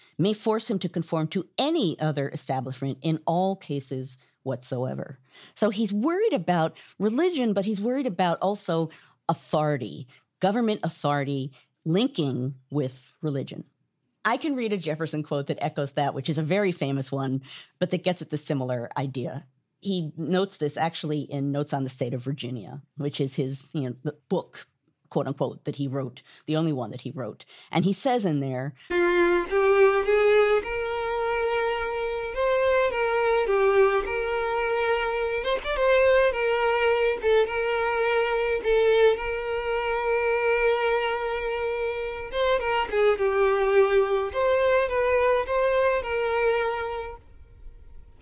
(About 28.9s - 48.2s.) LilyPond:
\new Staff \with { instrumentName = "violin" } { \time 4/4 \tempo 4 = 105 f'4 g'4 gis'4 ais'4~ | ais'2 c''4 ais'4 | g'4 ais'2~ ais'8 c''16 d''16 | c''4 ais'4. a'8 ais'4~ |
ais'4 a'4 ais'2~ | ais'2.~ ais'8 c''8 | ais'8 gis'8 g'2 c''4 | b'4 c''4 ais'2 | }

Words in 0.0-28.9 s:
may force him to conform to any other establishment in all cases whatsoever. So he's worried about religion, but he's worried about also authority, government authority linking with religion. I can read a Jefferson quote that echoes that, which is a very famous one, but that gets at the similar idea. He notes this actually in Notes on the State of Virginia, which is his you know, book, quote unquote, that he wrote, the only one that he wrote. And he says in there,